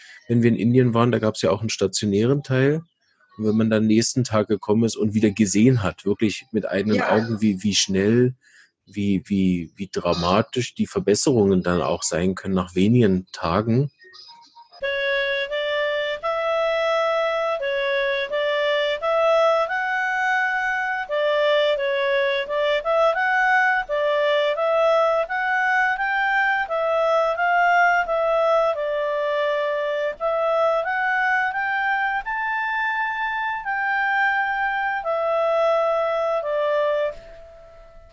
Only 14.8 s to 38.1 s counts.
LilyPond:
\new Staff \with { instrumentName = "clarinet" } { \time 4/4 \tempo 4 = 86 cis''4 d''4 e''2 | cis''4 d''4 e''4 fis''4~ | fis''4 d''4 cis''4 d''8 e''8 | fis''4 d''4 e''4 fis''4 |
g''4 e''4 f''4 e''4 | d''2 e''4 fis''4 | g''4 a''2 g''4~ | g''4 e''2 d''4 | }